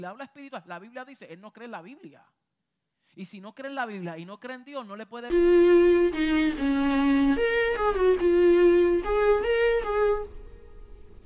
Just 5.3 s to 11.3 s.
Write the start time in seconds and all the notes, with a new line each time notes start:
5.30 F4
6.13 D#4
6.58 C#4
7.36 A#4
7.76 G#4
7.95 F#4
8.20 F4
9.04 G#4
9.43 A#4
9.83 G#4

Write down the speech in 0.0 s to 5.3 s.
le habla espiritual, la Biblia dice, él no cree en la Biblia. Y si no cree en la Biblia y no cree en Dios, no le puede